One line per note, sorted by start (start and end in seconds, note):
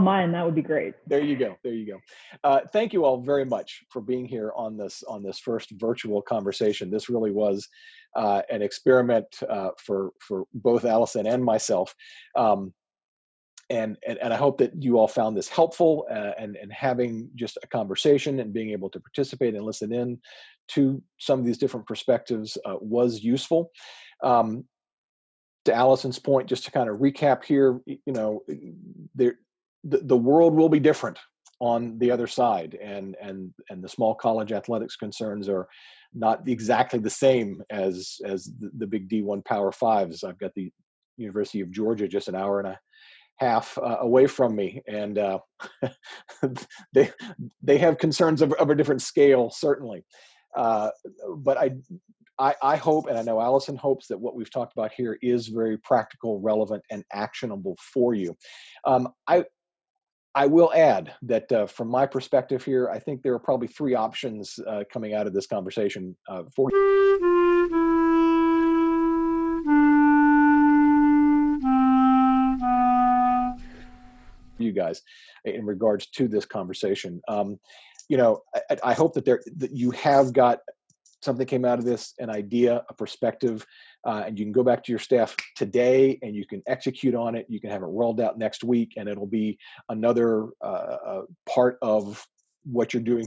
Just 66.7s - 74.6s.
66.70 67.18 G4
67.18 67.67 F4
67.68 69.63 E4
69.63 71.59 D4
71.59 72.57 C4
72.57 73.55 B3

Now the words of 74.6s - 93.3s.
you guys in regards to this conversation. Um, you know, I, I, hope that there that you have got something came out of this, an idea, a perspective, uh, and you can go back to your staff today and you can execute on it. You can have it rolled out next week, and it'll be another uh, uh, part of what you're doing